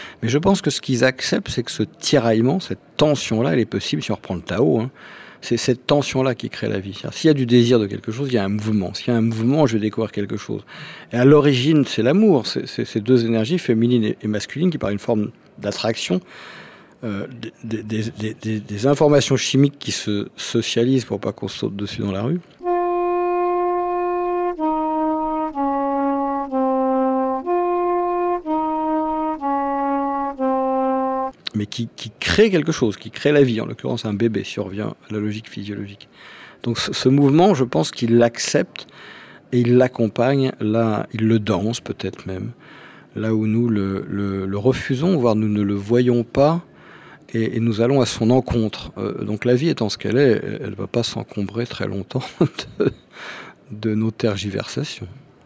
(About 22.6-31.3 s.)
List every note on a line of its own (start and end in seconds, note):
22.60 24.54 F4
24.54 25.50 D#4
25.50 26.47 C#4
26.47 27.42 C4
27.42 28.38 F4
28.42 29.37 D#4
29.37 30.33 C#4
30.34 31.31 C4